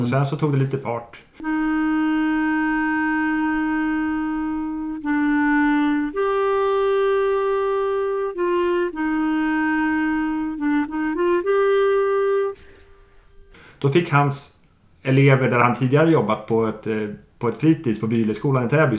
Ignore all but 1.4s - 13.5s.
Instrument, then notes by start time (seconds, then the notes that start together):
clarinet
1.40 D#4
5.01 D4
6.13 G4
8.34 F4
8.93 D#4
10.57 D4
10.88 D#4
11.14 F4
11.43 G4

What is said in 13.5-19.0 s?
Då fick hans elever där han tidigare jobbat på ett, eh, på ett fritids på Byleskolan i Täby